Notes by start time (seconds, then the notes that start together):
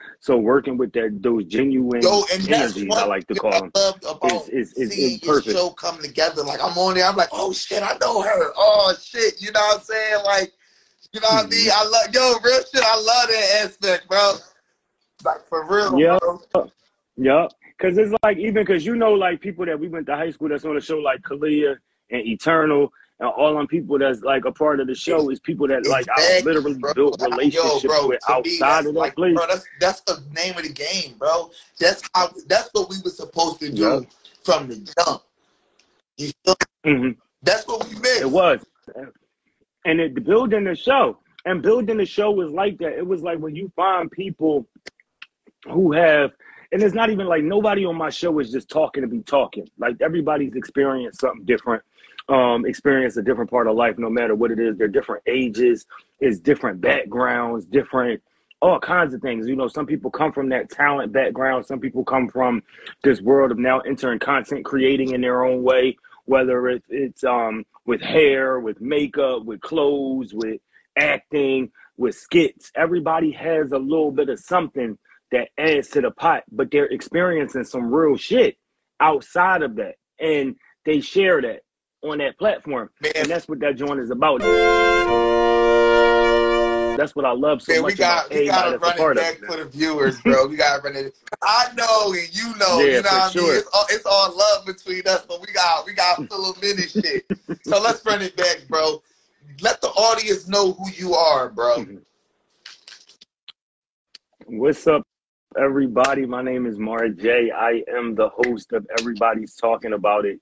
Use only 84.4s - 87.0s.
84.40 A3 F4 C5 F5
85.05 A#3 A#4 D5